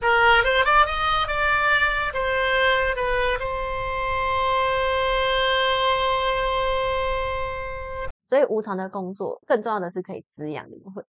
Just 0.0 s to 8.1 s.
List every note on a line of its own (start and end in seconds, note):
0.02 0.44 A#4
0.44 0.64 C5
0.64 0.85 D5
0.85 1.27 D#5
1.27 2.12 D5
2.13 2.96 C5
2.96 3.38 B4
3.39 8.07 C5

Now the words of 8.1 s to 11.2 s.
所以无偿的工作更重要的是可以滋养灵魂。